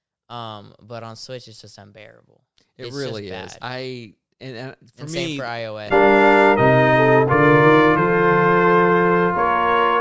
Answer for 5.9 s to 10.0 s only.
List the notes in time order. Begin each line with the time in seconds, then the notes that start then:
5.90 G3 D4 A#4 F5
6.56 C3 D#4 D#5
6.96 A4
7.28 D3 F4 A#4 D5
7.62 D#3
7.95 F3 A4 C5
9.34 A#3 A#4 C#5